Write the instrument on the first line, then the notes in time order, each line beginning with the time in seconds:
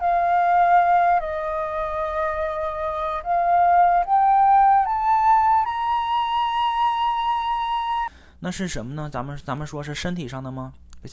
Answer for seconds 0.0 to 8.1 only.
flute
0.00 F5
1.19 D#5
3.23 F5
4.05 G5
4.85 A5
5.65 A#5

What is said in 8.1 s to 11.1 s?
那是什么呢？咱们咱们说是身体上的吗？